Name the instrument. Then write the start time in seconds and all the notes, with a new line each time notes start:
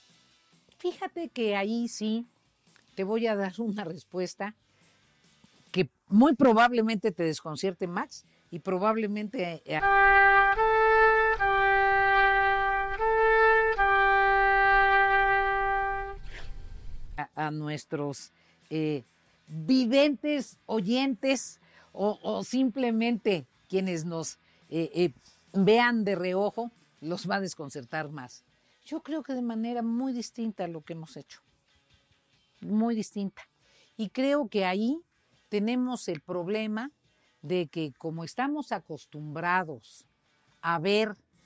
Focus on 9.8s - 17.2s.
oboe
9.80 G4
10.56 A4
11.39 G4
12.98 A4
13.76 G4